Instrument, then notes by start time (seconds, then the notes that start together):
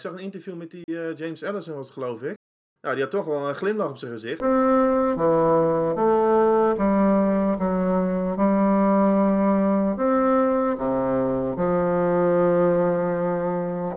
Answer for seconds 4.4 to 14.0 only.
bassoon
4.40 C4
5.16 E3
5.95 A3
6.77 G3
7.59 F#3
8.36 G3
9.96 C4
10.77 C3
11.56 F3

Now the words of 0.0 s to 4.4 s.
Ik zag een interview met die uh, James Allison, was het, geloof ik. Nou, die had toch wel een glimlach op zijn gezicht.